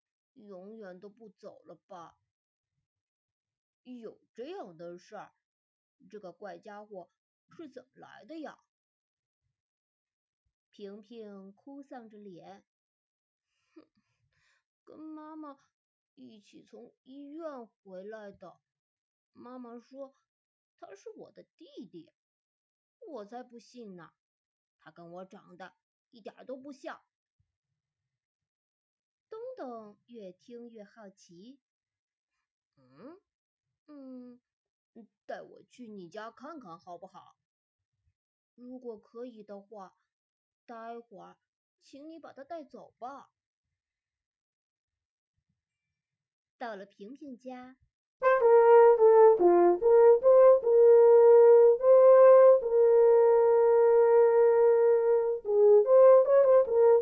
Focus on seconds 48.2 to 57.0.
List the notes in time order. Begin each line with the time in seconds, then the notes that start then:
48.22 C5
48.41 A#4
48.98 A4
49.39 F4
49.81 A#4
50.22 C5
50.62 A#4
51.79 C5
52.62 A#4
55.44 G#4
55.85 C5
56.25 C#5
56.44 C5
56.67 A#4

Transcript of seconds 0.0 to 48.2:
永远都不走了吧？有这样的事儿？这个怪家伙是怎么来的呀？平平哭丧着脸，哼，跟妈妈一起从医院回来的。妈妈说。他是我的弟弟，我才不信呢！他跟我长得一点都不像。东东越听越好奇，嗯嗯，带我去你家看看好不好？如果可以的话，待会儿请你把他带走吧。到了平平家。